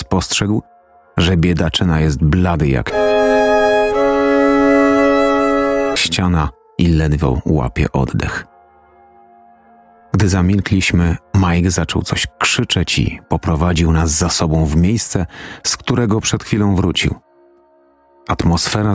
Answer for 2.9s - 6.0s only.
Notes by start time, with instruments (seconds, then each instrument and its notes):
2.90 double bass C4, trombone G#4, horn D#5, violin G#5
3.91 double bass C#4, horn C#5, violin E5